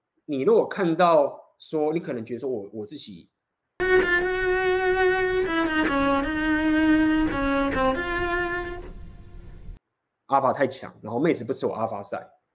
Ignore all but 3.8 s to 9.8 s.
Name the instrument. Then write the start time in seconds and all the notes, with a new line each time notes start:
cello
3.80 F#4
4.02 F4
4.22 F#4
5.46 E4
5.66 D#4
5.87 C#4
6.23 D#4
7.31 C#4
7.74 C4
7.95 F4